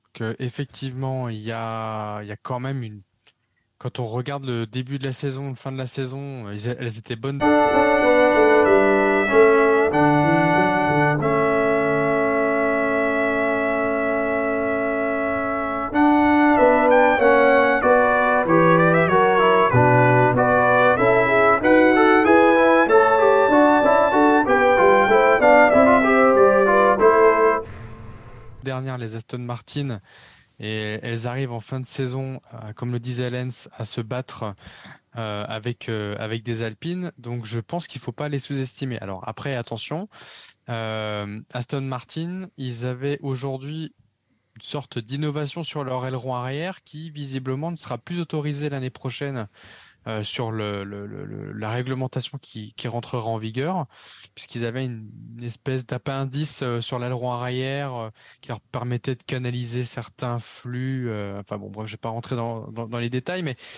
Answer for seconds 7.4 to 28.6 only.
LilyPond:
<<
  \new Staff \with { instrumentName = "trumpet" } { \time 4/4 \tempo 4 = 95 fis''2 e''2 | fis''2 e''2~ | e''1~ | e''4. fis''4 e''8 g''8 fis''8~ |
fis''8 d''4 cis''8 d''16 e''16 cis''4 b'8~ | b'8 d''4 e''4 fis''4 gis''8~ | gis''8 a''2~ a''8 g''4~ | g''8 f''8 e''4 d''4 c''4 | }
  \new Staff \with { instrumentName = "horn" } { \time 4/4 a'4 b'2 a'4~ | a'1~ | a'1~ | a'2~ a'8 b'4 cis''8~ |
cis''8 b'2 ais'4 fis'8~ | fis'8 b'4 a'8 gis'8 fis'4 b'8~ | b'8 cis''4 d''4 a'8 b'4 | c''8 d''4 c''4 b'8 a'4 | }
  \new Staff \with { instrumentName = "trombone" } { \time 4/4 d'2. cis'4 | d'2 cis'2~ | cis'1~ | cis'4. d'2 cis'8~ |
cis'8 fis'4 g'4 fis'8 e'8 d'8~ | d'8 fis'4 e'4 b'8 a'8 gis'8 | e'8 a'8 g'8 fis'8 e'8 fis'8 g'8 f'8 | e'8 d'8 e'16 f'16 g'4 f'8 e'4 | }
  \new Staff \with { instrumentName = "tuba" } { \time 4/4 d'8 cis'8 b8 a8 g4 a4 | d8 e8 fis8 d8 a2~ | a1~ | a4. d'4 b4 ais8~ |
ais8 b4 e4 fis4 b,8~ | b,8 b4 cis'4 dis'4 e'8~ | e'8 a4 d'8 cis'8 d'8 b8 g8 | a8 b8 c'4 g4 a4 | }
>>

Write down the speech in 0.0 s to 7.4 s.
Que effectivement, il y a, il y a quand même une. Quand on regarde le début de la saison, fin de la saison, elles étaient bonnes